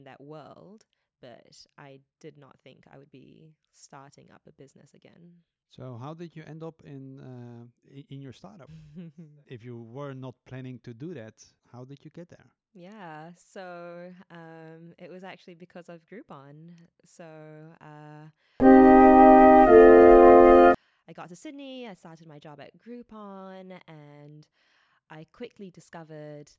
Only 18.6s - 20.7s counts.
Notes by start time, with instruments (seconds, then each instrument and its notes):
18.60 tuba C4, horn D#4, flute G4 D#5
19.66 tuba A3, horn C4, flute F4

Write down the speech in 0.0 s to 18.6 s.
that world, but I did not think I would be starting up a business again. So how did you end up in uh, in your startup? if you were not planning to do that, how did you get there? Yeah, so um, it was actually because of Groupon. So uh,